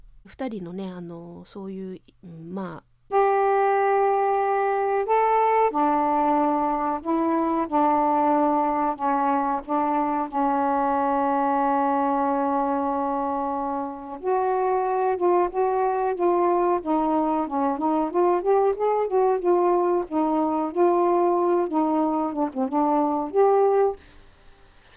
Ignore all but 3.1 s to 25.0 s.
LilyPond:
\new Staff \with { instrumentName = "saxophone" } { \time 4/4 \tempo 4 = 92 g'2. a'4 | d'2 e'4 d'4~ | d'4 cis'4 d'4 cis'4~ | cis'1~ |
cis'4 fis'4. f'8 fis'4 | f'4 dis'4 cis'8 dis'8 f'8 g'8 | gis'8 fis'8 f'4 dis'4 f'4~ | f'8 dis'4 d'16 c'16 d'4 g'4 | }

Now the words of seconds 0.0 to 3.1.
二人のね、あの、そういう、まあ、